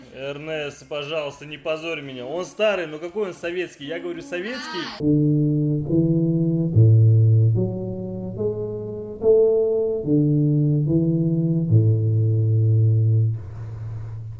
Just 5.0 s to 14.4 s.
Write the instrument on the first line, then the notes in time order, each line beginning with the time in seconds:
tuba
5.00 D3
5.88 E3
6.73 A2
7.55 F#3
8.37 G#3
9.21 A3
10.04 D3
10.86 E3
11.69 A2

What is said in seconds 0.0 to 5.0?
Эрнест, пожалуйста, не позорь меня. Он старый, но какой он советский? Я говорю советский,